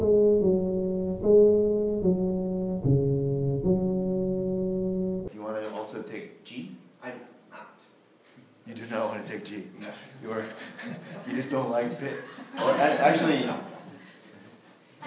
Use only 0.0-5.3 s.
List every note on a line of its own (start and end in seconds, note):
0.00 0.41 G#3
0.41 1.22 F#3
1.23 2.02 G#3
2.02 2.83 F#3
2.84 3.63 C#3
3.63 5.26 F#3